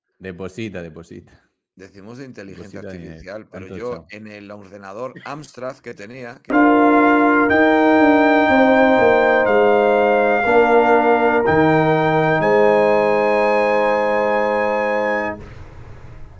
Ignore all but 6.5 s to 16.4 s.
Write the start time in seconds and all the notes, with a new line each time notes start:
6.50 D4 F4 A#4 F5
7.48 D#4 G5
7.98 D4
8.48 C4 C5
8.98 A#3
9.45 G#3 F5
10.43 A#3 D4 A#4
11.45 D#3 D#4 G5
12.40 G#3 C5 G#5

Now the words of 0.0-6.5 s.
deposita, deposita. Decimos de inteligencia de- artificial, pero ¿cuánto yo en el ordenador Amstrad que tenía, que